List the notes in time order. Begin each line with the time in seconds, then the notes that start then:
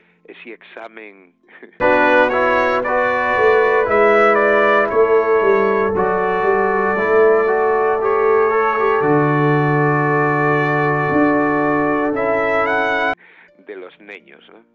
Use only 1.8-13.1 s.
1.80 B3 D4 F#4 B4
2.29 E4 C#5
2.83 F#4 B4 D5
3.36 A3
3.85 G#3 E4 E5
4.35 D5
4.89 A3 A4 C#5
5.41 G3
5.94 F#3 F#4 D5
6.42 G3
6.95 A3 E4
7.47 F#4
8.00 G4 C#5
8.50 A4
8.78 G4
9.01 D3 F#4 D5
11.11 D4
12.12 C#4 E4 E5
12.66 F#5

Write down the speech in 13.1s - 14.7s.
de los niños. ¿no?